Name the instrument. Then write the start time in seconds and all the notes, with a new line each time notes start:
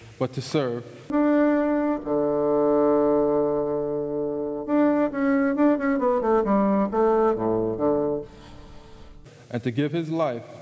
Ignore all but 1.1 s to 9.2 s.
bassoon
1.10 D4
2.04 D3
4.66 D4
5.11 C#4
5.55 D4
5.77 C#4
5.98 B3
6.21 A3
6.44 G3
6.91 A3
7.35 A2
7.76 D3